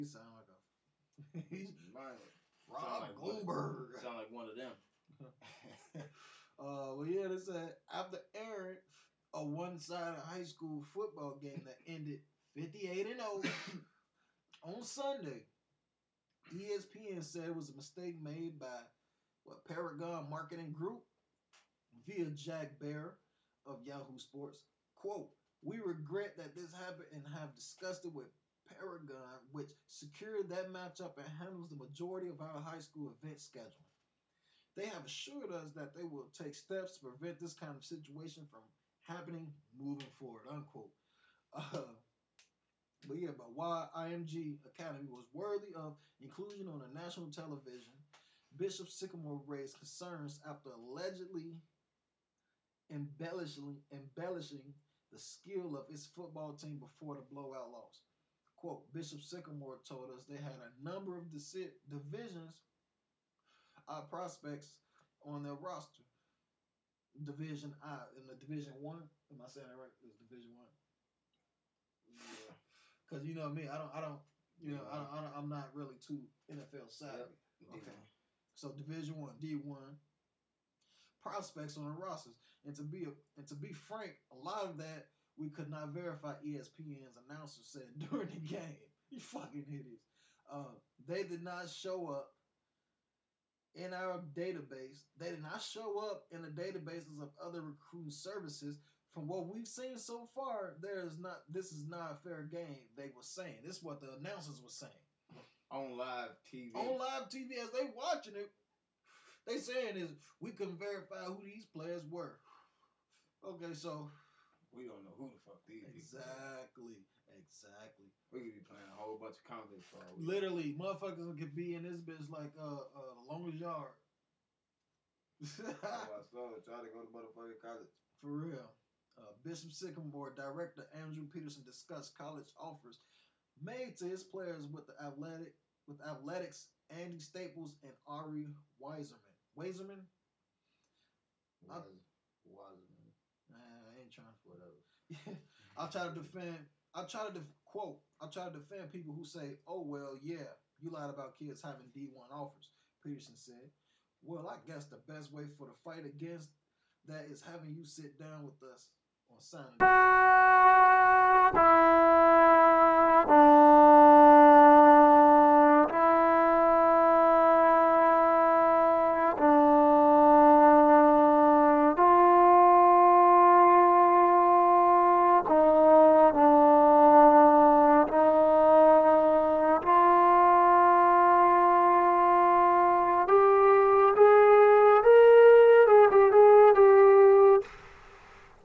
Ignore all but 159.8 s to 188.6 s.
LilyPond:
\new Staff \with { instrumentName = "trombone" } { \time 4/4 \tempo 4 = 69 fis'2 e'2 | d'2. e'4~ | e'2. d'4~ | d'2 f'2~ |
f'2 dis'4 d'4~ | d'4 dis'2 f'4~ | f'2. g'4 | gis'4 ais'4 gis'16 g'16 gis'8 g'4 | }